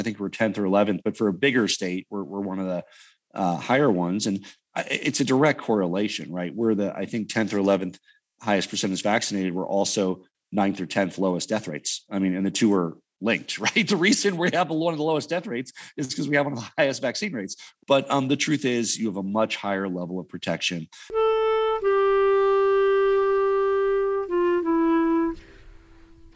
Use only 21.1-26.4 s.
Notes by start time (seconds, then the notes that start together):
21.10 A4
21.81 G4
24.28 F4
24.62 E4